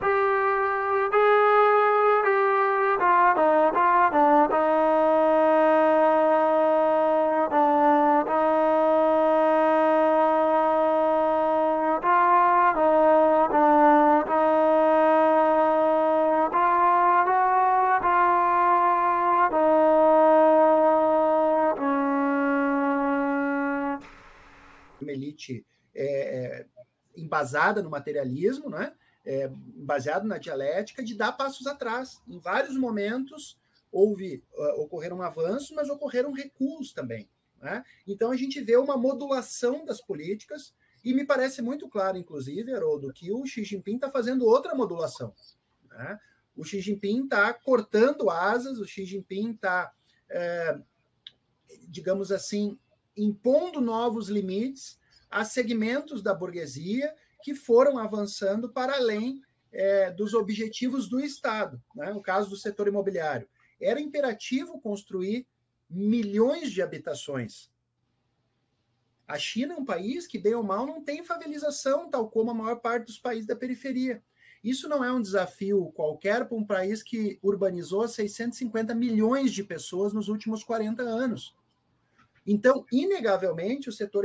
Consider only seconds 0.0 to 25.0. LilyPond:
\new Staff \with { instrumentName = "trombone" } { \time 4/4 \tempo 4 = 80 g'4. gis'4. g'4 | f'8 dis'8 f'8 d'8 dis'2~ | dis'2 d'4 dis'4~ | dis'1 |
f'4 dis'4 d'4 dis'4~ | dis'2 f'4 fis'4 | f'2 dis'2~ | dis'4 cis'2. | }